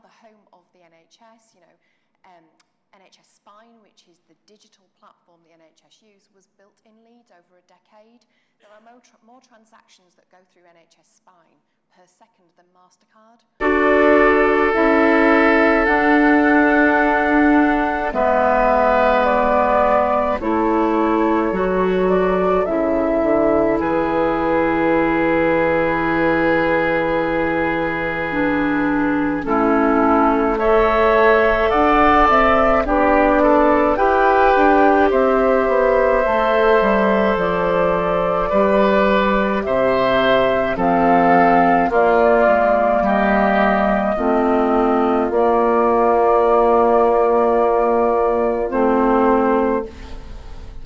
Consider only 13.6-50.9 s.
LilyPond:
<<
  \new Staff \with { instrumentName = "flute" } { \time 4/4 \tempo 4 = 53 d''4 e''4 fis''2 | e''4 d''4 cis''4. d''8 | e''4 b'2.~ | b'2 a'4 e''4 |
fis''8 e''8 d''4 g''4 e''4~ | e''4 d''2 e''4 | f''4 d''4 dis''2 | d''2. c''4 | }
  \new Staff \with { instrumentName = "oboe" } { \time 4/4 a'1 | b'2 a'2~ | a'4 gis'2.~ | gis'2 e'4 cis''4 |
d''4 g'8 a'8 b'4 c''4~ | c''2 b'4 c''4 | a'4 f'4 g'4 f'4~ | f'1 | }
  \new Staff \with { instrumentName = "clarinet" } { \time 4/4 fis'4 e'4 d'2 | b2 e'4 fis'4 | e'1~ | e'4 d'4 cis'4 a'4~ |
a'4 d'4 g'2 | a'2 g'2 | c'4 ais2 c'4 | ais2. c'4 | }
  \new Staff \with { instrumentName = "bassoon" } { \time 4/4 d'4 cis'4 d'2 | gis2 a4 fis4 | cis8 d8 e2.~ | e2 a2 |
d'8 c'8 b4 e'8 d'8 c'8 b8 | a8 g8 f4 g4 c4 | f4 ais8 gis8 g4 a4 | ais2. a4 | }
>>